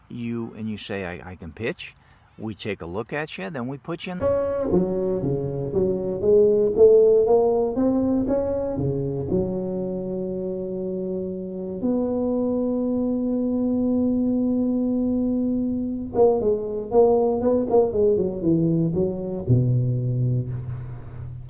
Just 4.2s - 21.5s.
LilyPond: \new Staff \with { instrumentName = "tuba" } { \time 4/4 \tempo 4 = 118 cis'4 fis4 cis4 fis4 | gis4 a4 ais4 c'4 | cis'4 cis4 fis2~ | fis2. b4~ |
b1~ | b2.~ b8 ais8 | gis4 ais4 b8 ais8 gis8 fis8 | e4 fis4 b,2 | }